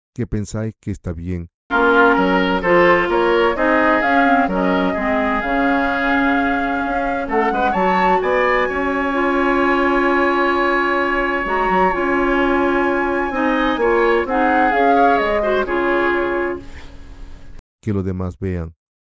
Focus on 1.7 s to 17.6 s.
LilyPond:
<<
  \new Staff \with { instrumentName = "flute" } { \time 4/4 \tempo 4 = 129 ais'2 c''4 cis''4 | dis''4 f''4 dis''2 | f''1 | fis''4 a''4 gis''2~ |
gis''1~ | gis''4 ais''4 gis''2~ | gis''2. fis''4 | f''4 dis''4 cis''2 | }
  \new Staff \with { instrumentName = "oboe" } { \time 4/4 f'4 ais'4 a'4 ais'4 | gis'2 ais'4 gis'4~ | gis'1 | a'8 b'8 cis''4 d''4 cis''4~ |
cis''1~ | cis''1~ | cis''4 dis''4 cis''4 gis'4~ | gis'8 cis''4 c''8 gis'2 | }
  \new Staff \with { instrumentName = "clarinet" } { \time 4/4 cis'2 f'2 | dis'4 cis'8 c'8 cis'4 c'4 | cis'1~ | cis'4 fis'2. |
f'1~ | f'4 fis'4 f'2~ | f'4 dis'4 f'4 dis'4 | gis'4. fis'8 f'2 | }
  \new Staff \with { instrumentName = "bassoon" } { \time 4/4 ais4 fis4 f4 ais4 | c'4 cis'4 fis4 gis4 | cis2. cis'4 | a8 gis8 fis4 b4 cis'4~ |
cis'1~ | cis'4 gis8 fis8 cis'2~ | cis'4 c'4 ais4 c'4 | cis'4 gis4 cis2 | }
>>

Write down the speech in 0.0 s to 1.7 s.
que pensáis que está bien